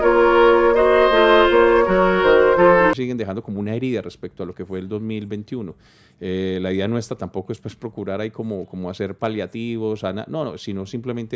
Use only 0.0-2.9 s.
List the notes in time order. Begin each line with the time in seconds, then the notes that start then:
0.00 A#3 F4 A#4 C#5
0.74 F#4 C5 D#5
1.10 A3 F4
1.50 A#3 C#5
1.85 F#3 F#4 A#4
2.23 D#3 C5
2.55 F3 F4 A4
2.79 D#4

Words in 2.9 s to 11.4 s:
siguen dejando como una herida respecto a lo que fue el 2021. Eh, la idea nuestra tampoco es pues procurar ahí como, como hacer paliativos, no, no, sino simplemente